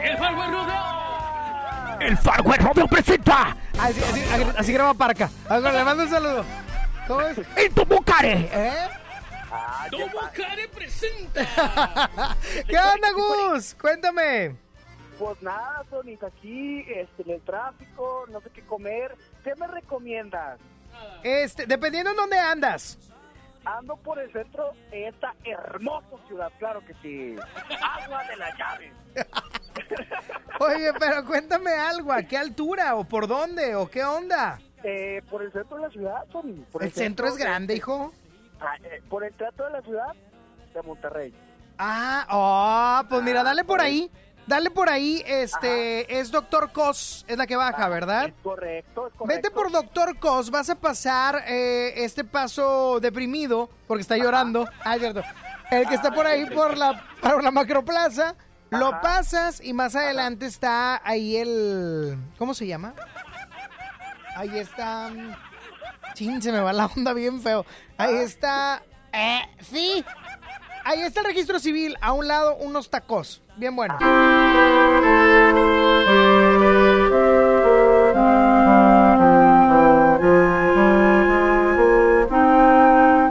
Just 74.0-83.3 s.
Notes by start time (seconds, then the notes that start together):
74.00 C4 E4 G4 C5
74.50 B3
75.01 A3 A4
75.55 C5
76.05 G3 G4 D5
76.60 B4
77.09 C4 C5 E5
77.63 A#3
78.12 G#3 C4 F5
78.64 G3
79.18 F3 G5
79.67 E3
80.18 F3 F4 G#5
80.74 G3
81.27 G#3
81.76 A#3
82.28 C4 D#4 G5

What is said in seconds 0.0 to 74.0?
¡El Farwell Rodeo! El Farwell Rodeo presenta. Así, así, así graba Parca. Ver, Le mando un saludo. ¿Cómo es? ¡En tu bucare! ¿Eh? ¡Tomo Care presenta! ¿Qué onda, Gus? Cuéntame. Pues nada, Sony, aquí, este, en el tráfico, no sé qué comer. ¿Qué me recomiendas? Este, dependiendo en dónde andas. Ando por el centro de esta hermosa ciudad, claro que sí. Agua de la llave. Oye, pero cuéntame algo. ¿A qué altura? ¿O por dónde? ¿O qué onda? Eh, por el centro de la ciudad. Por ¿El centro es de- grande, hijo? Ah, eh, por el centro de la ciudad de Monterrey. Ah, oh, pues mira, dale por ahí. Dale por ahí, este, es Doctor Cos, es la que baja, ¿verdad? Correcto, es correcto. Vete por Doctor Cos, vas a pasar eh, este paso deprimido, porque está llorando. Ah, es cierto. El que está por ahí por la, por la macroplaza, lo Ajá. pasas y más adelante está ahí el... ¿Cómo se llama? Ahí está... Chin, se me va la onda bien feo. Ahí está... Eh, sí. Ahí está el registro civil, a un lado unos tacos, bien buenos.